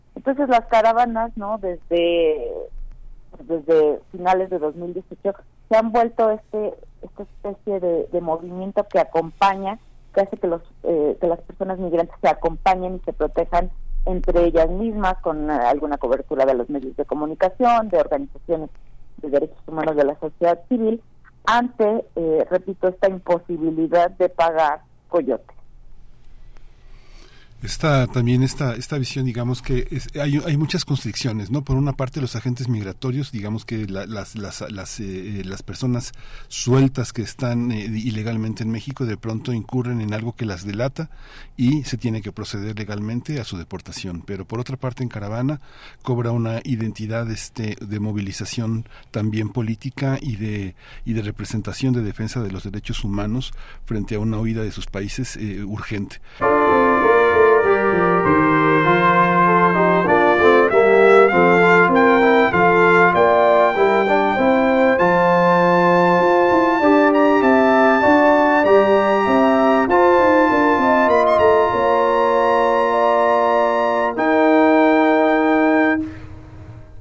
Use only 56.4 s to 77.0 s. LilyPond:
<<
  \new Staff \with { instrumentName = "trumpet" } { \time 4/4 \tempo 4 = 98 d''2. c''4~ | c''2 d''4 e''4 | f''4 g''4 f''4 g''4~ | g''2 a''2~ |
a''4. ais''8 a''2 | ais''2 a''2 | b''16 c'''16 ais''2.~ ais''8~ | ais''4 g''2. | }
  \new Staff \with { instrumentName = "horn" } { \time 4/4 a'4 ais'2.~ | ais'4 a'8 g'8 f'4 g'4 | a'4 ais'4 a'4 d''4 | ais'8 d''8 c''2.~ |
c''4 d''4 e''4 d''4~ | d''4 e''4 c''4 ais'8 dis''8~ | dis''4 cis''2 d''4~ | d''4 ais'2. | }
  \new Staff \with { instrumentName = "trombone" } { \time 4/4 f'2 g'2 | f'4. dis'8 d'8 c'8 ais4 | c'8 f'4 e'8 f'2 | e'8 d'8 e'4 f'2~ |
f'4 g'2 fis'4 | g'2 f'2~ | f'1~ | f'4 dis'2. | }
  \new Staff \with { instrumentName = "tuba" } { \time 4/4 d'8 c'8 ais8 a8 g8 f8 dis4 | f2 ais8 a8 g4 | f4 c'4 f4 ais4 | g4 c'4 f2 |
f'8 e'8 d'4 c'4 d'4 | g4 c'4 f'8 dis'8 d'8 c'8 | ais8 a8 ais2.~ | ais4 dis'2. | }
>>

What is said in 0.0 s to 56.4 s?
Entonces las caravanas, ¿no? Desde desde finales de 2018 se han vuelto este esta especie de, movimiento que acompaña que hace que los eh, que las personas migrantes se acompañen y se protejan entre ellas mismas con alguna cobertura de los medios de comunicación de organizaciones de derechos humanos de la sociedad civil ante eh, repito esta imposibilidad de pagar coyote Está también esta, esta visión, digamos que hay, hay muchas constricciones, ¿no? Por una parte los agentes migratorios, digamos que las, las, las, eh, las, personas sueltas que están eh, ilegalmente en México de pronto incurren en algo que las delata y se tiene que proceder legalmente a su deportación. Pero por otra parte en Caravana cobra una identidad este, de movilización también política y de, y de representación de defensa de los derechos humanos frente a una huida de sus países eh, urgente.